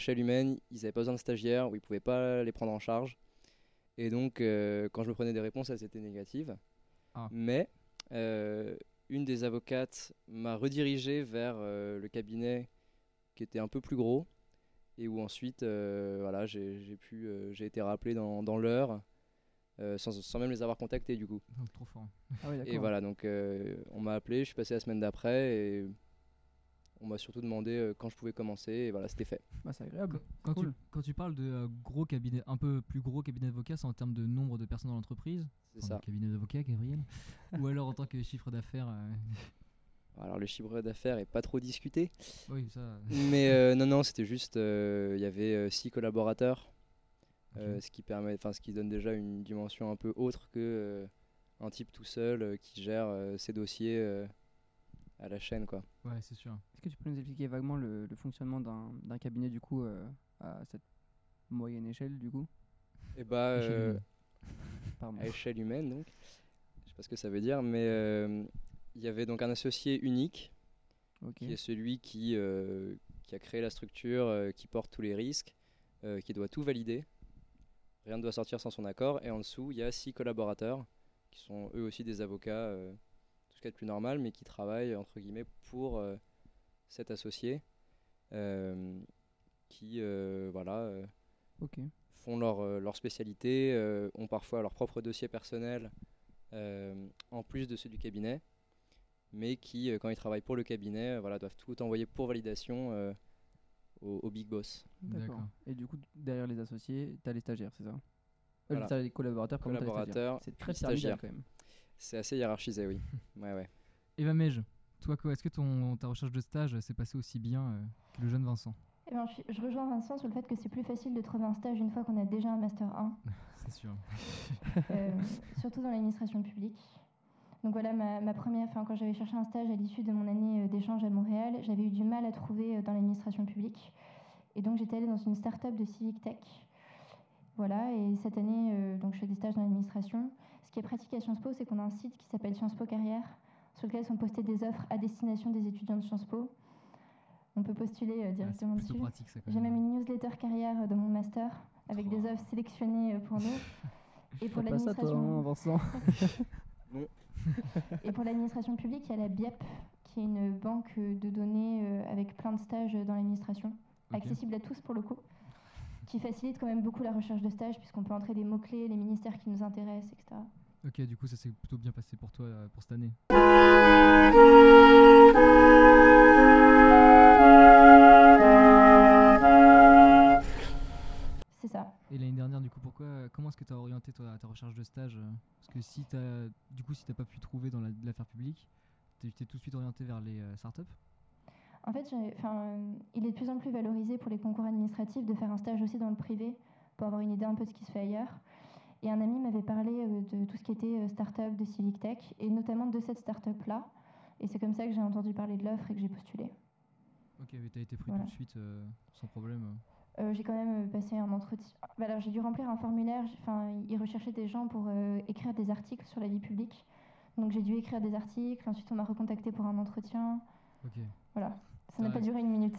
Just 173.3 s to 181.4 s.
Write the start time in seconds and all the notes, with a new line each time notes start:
173.30 G#3 F4 B4 G#5
173.81 D#4
174.30 A#3 C#4 A#4 A#5
175.32 B3 D#4 G#4 G#5
176.34 C4
176.87 F#5
177.37 C#4 F5
178.37 G#3 C4 D#5
179.38 C#3 C#4 F5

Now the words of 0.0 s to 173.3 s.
échelle humaine, ils n'avaient pas besoin de stagiaires, ou ils pouvaient pas les prendre en charge. Et donc, quand je me prenais des réponses, elles étaient négatives. Ah. Mais une des avocates m'a redirigé vers le cabinet qui était un peu plus gros et où ensuite euh, voilà j'ai j'ai pu euh, j'ai été rappelé dans, dans l'heure euh, sans, sans même les avoir contactés du coup Donc, trop fort. Ah oui, et voilà donc euh, on m'a appelé je suis passé la semaine d'après et on m'a surtout demandé euh, quand je pouvais commencer et voilà c'était fait Bah, c'est agréable. Quand, Cool. tu, quand tu parles de euh, gros cabinet, un peu plus gros cabinet d'avocats, c'est en termes de nombre de personnes dans l'entreprise c'est Enfin, ça cabinet d'avocats, Gabriel Ou alors en tant que chiffre d'affaires euh, alors le chiffre d'affaires est pas trop discuté Oui, ça. mais euh, non non c'était juste euh, il y avait euh, six collaborateurs euh, ce qui permet enfin ce qui donne déjà une dimension un peu autre que euh, un type tout seul euh, qui gère euh, ses dossiers euh, à la chaîne quoi Ouais, c'est sûr. Est-ce que tu peux nous expliquer vaguement le, le fonctionnement d'un d'un cabinet, du coup, euh, à cette moyenne échelle, du coup? Et bah Échelle euh, humaine. Pardon. à échelle humaine donc je sais pas ce que ça veut dire mais euh, il y avait donc un associé unique qui est celui qui, euh, qui a créé la structure, euh, qui porte tous les risques, euh, qui doit tout valider. Rien ne doit sortir sans son accord. Et en dessous, il y a six collaborateurs qui sont eux aussi des avocats, tout ce qu'il y a de plus normal, mais qui travaillent entre guillemets pour cet associé, qui voilà, font leur, leur spécialité, ont parfois leur propre dossier personnel en plus de ceux du cabinet, mais qui, euh, quand ils travaillent pour le cabinet, euh, voilà, doivent tout envoyer pour validation euh, au, au big boss. D'accord. Et du coup, derrière les associés, t'as les stagiaires, c'est ça Euh, Voilà. T'as les collaborateurs. Collaborateurs, C'est très stagiaires. quand même. C'est assez hiérarchisé, oui. ouais, ouais. Eva Mej, toi, est-ce que ton, ta recherche de stage s'est passée aussi bien euh, que le jeune Vincent? Eh ben, je, rejoins Vincent sur le fait que c'est plus facile de trouver un stage une fois qu'on a déjà un Master 1. C'est sûr. euh, surtout dans l'administration publique. Donc voilà, ma, ma première, enfin, quand j'avais cherché un stage à l'issue de mon année euh, d'échange à Montréal, j'avais eu du mal à trouver euh, dans l'administration publique. Et donc j'étais allée dans une start-up de Civic Tech. Voilà, et cette année, euh, donc je fais des stages dans l'administration. Ce qui est pratique à Sciences Po, c'est qu'on a un site qui s'appelle Sciences Po Carrière, sur lequel sont postées des offres à destination des étudiants de Sciences Po. On peut postuler euh, Ah, c'est directement plutôt dessus. pratique ça. J'ai même. une newsletter carrière dans mon master avec Trop des offres sélectionnées pour nous. Et pour T'as pas ça, toi, l'administration hein, Vincent et pour l'administration publique, il y a la BIEP, qui est une banque euh, de données euh, avec plein de stages dans l'administration, accessible à tous pour le coup, qui facilite quand même beaucoup la recherche de stages puisqu'on peut entrer des mots-clés, les ministères qui nous intéressent, etc. Ok, du coup, ça s'est plutôt bien passé pour toi euh, pour cette année.